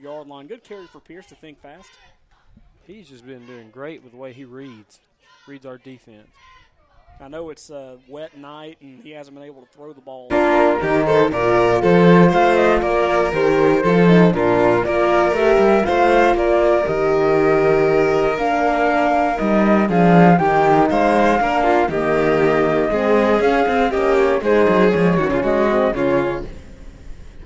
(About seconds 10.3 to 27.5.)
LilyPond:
<<
  \new Staff \with { instrumentName = "flute" } { \time 4/4 \tempo 4 = 119 ais'4. c''8 d''4 c''4 | f''8 dis''8 d''4 c''2 | ais'4 d''4 e''4 f''4 | d''4 dis''2. |
f''2 dis''4 f''4 | g''4 f''2 dis''4~ | dis''2 f''4 dis''8 cis''8 | c''4 cis''4 dis''4 cis''4 | }
  \new Staff \with { instrumentName = "violin" } { \time 4/4 f'4 g'8 a'8 ais'4 a'4 | c''4 ais'2 a'4 | f'4 ais'2 c''4 | ais'1~ |
ais'2. gis'4 | g'4 c''4 ais'8 f'8 g'4~ | g'4 gis'2 g'4 | gis'4. fis'16 f'16 fis'4 f'4 | }
  \new Staff \with { instrumentName = "horn" } { \time 4/4 d'4 dis'4 f'2~ | f'2 g'4 f'8 dis'8 | d'4 f'4 g'4 f'4~ | f'4 g'2. |
d'2 dis'4 d'4 | dis'2 d'4 ais4~ | ais4 c'4 cis'8 c'8 cis'4 | dis'4 gis8 cis'4 c'8 cis'4 | }
  \new Staff \with { instrumentName = "cello" } { \time 4/4 ais4 dis4 ais,4 f4 | a4 ais4 dis4 f4 | ais,4 ais4 a8 g8 a4 | ais4 dis2. |
ais2 g4 f4 | dis4 gis4 ais4 dis4~ | dis4 gis4 cis'8 c'8 ais4 | gis8 fis8 f8 dis16 cis16 gis4 cis4 | }
>>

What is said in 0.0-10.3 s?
yard line. Good carry for Pierce to think fast. He's just been doing great with the way he reads, reads our defense. I know it's a wet night, and he hasn't been able to throw the ball